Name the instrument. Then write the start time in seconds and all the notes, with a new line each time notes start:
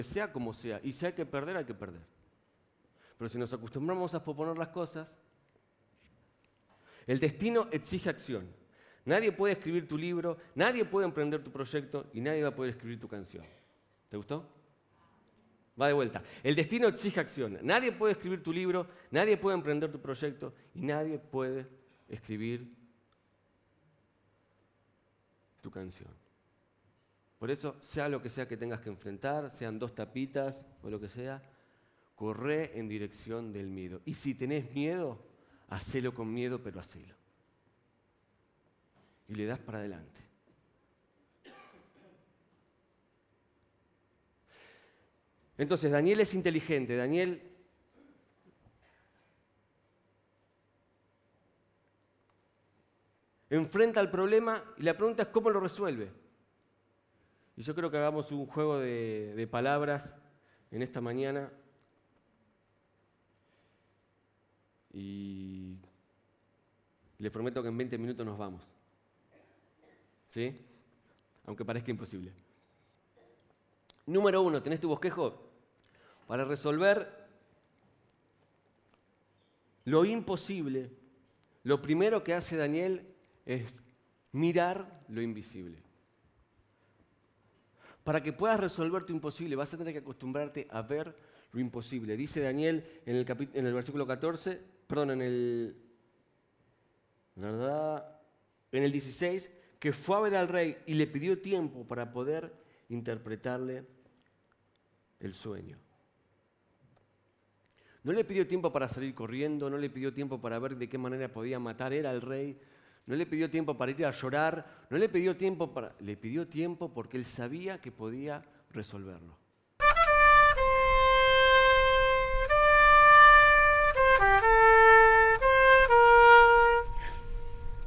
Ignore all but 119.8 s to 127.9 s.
oboe
119.80 D5
119.95 E5
120.06 D5
120.56 C5
122.48 D5
123.95 C5
124.19 G4
124.41 A4
125.40 C5
125.88 A#4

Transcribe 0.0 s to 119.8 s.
sea como sea. Y si hay que perder, hay que perder. Pero si nos acostumbramos a proponer las cosas, el destino exige acción. Nadie puede escribir tu libro, nadie puede emprender tu proyecto y nadie va a poder escribir tu canción. ¿Te gustó? Va de vuelta. El destino exige acción. Nadie puede escribir tu libro, nadie puede emprender tu proyecto y nadie puede escribir tu canción. Por eso, sea lo que sea que tengas que enfrentar, sean dos tapitas o lo que sea, corre en dirección del miedo. Y si tenés miedo, hacelo con miedo, pero hacelo. Y le das para adelante. Entonces, Daniel es inteligente. Daniel enfrenta el problema y la pregunta es cómo lo resuelve. Y yo creo que hagamos un juego de, palabras en esta mañana. Y les prometo que en 20 minutos nos vamos. Aunque parezca imposible. Número uno, ¿tenés tu bosquejo? Para resolver lo imposible, lo primero que hace Daniel es mirar lo invisible. Para que puedas resolver tu imposible, vas a tener que acostumbrarte a ver lo imposible. Dice Daniel en el, en el versículo 14, perdón, en el, en el 16, que fue a ver al rey y le pidió tiempo para poder interpretarle el sueño. No le pidió tiempo para salir corriendo, no le pidió tiempo para ver de qué manera podía matar él al rey, no le pidió tiempo para ir a llorar, no le pidió tiempo. Le pidió tiempo porque él sabía que podía resolverlo.